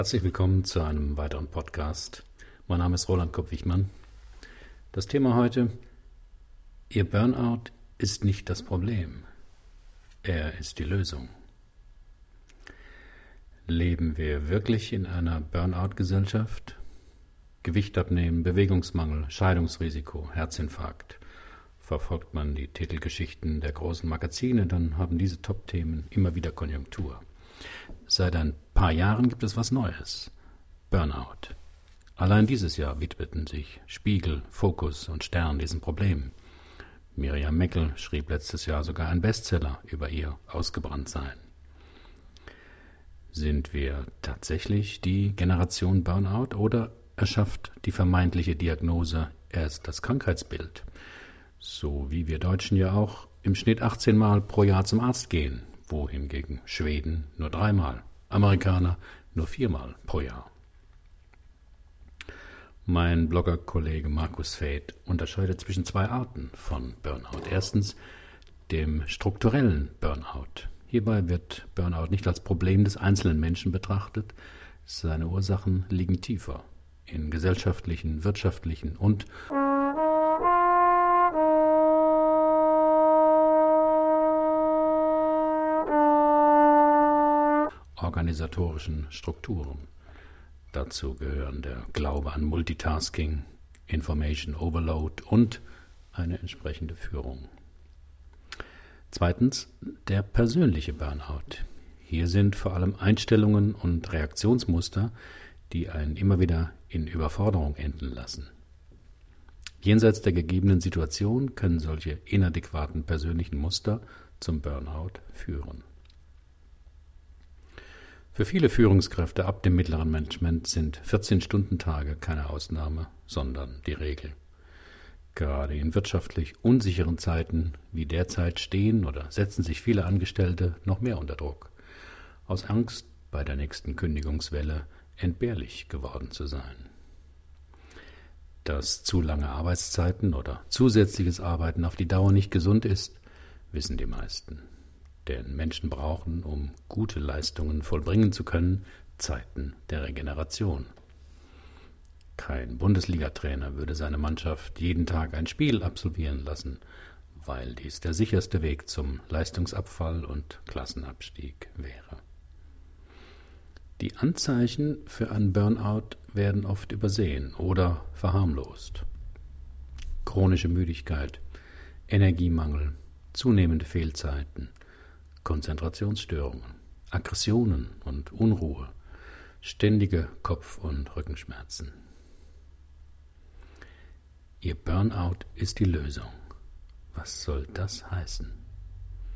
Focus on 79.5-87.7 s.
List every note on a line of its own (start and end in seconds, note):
79.50 79.94 C#4
79.94 80.40 D#4
80.42 81.32 F4
81.32 85.86 D#4
85.87 87.69 D4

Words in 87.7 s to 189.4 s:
organisatorischen Strukturen. Dazu gehören der Glaube an Multitasking, Information Overload und eine entsprechende Führung. Zweitens der persönliche Burnout. Hier sind vor allem Einstellungen und Reaktionsmuster, die einen immer wieder in Überforderung enden lassen. Jenseits der gegebenen Situation können solche inadäquaten persönlichen Muster zum Burnout führen. Für viele Führungskräfte ab dem mittleren Management sind 14-Stunden-Tage keine Ausnahme, sondern die Regel. Gerade in wirtschaftlich unsicheren Zeiten wie derzeit stehen oder setzen sich viele Angestellte noch mehr unter Druck, aus Angst, bei der nächsten Kündigungswelle entbehrlich geworden zu sein. Dass zu lange Arbeitszeiten oder zusätzliches Arbeiten auf die Dauer nicht gesund ist, wissen die meisten. Denn Menschen brauchen, um gute Leistungen vollbringen zu können, Zeiten der Regeneration. Kein Bundesliga-Trainer würde seine Mannschaft jeden Tag ein Spiel absolvieren lassen, weil dies der sicherste Weg zum Leistungsabfall und Klassenabstieg wäre. Die Anzeichen für einen Burnout werden oft übersehen oder verharmlost. Chronische Müdigkeit, Energiemangel, zunehmende Fehlzeiten, Konzentrationsstörungen, Aggressionen und Unruhe, ständige Kopf- und Rückenschmerzen. Ihr Burnout ist die Lösung. Was soll das heißen?